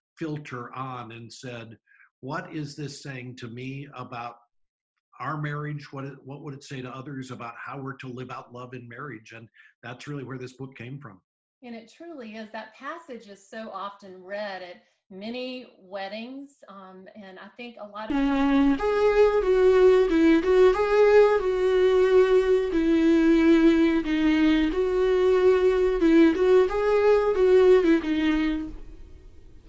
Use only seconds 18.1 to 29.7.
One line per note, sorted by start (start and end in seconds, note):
18.10 18.76 C#4
18.78 19.42 G#4
19.42 20.08 F#4
20.09 20.42 E4
20.43 20.73 F#4
20.73 21.39 G#4
21.39 22.71 F#4
22.72 24.04 E4
24.04 24.70 D#4
24.72 26.00 F#4
26.00 26.33 E4
26.34 26.67 F#4
26.69 27.35 G#4
27.35 27.84 F#4
27.84 28.00 E4
28.02 28.68 D#4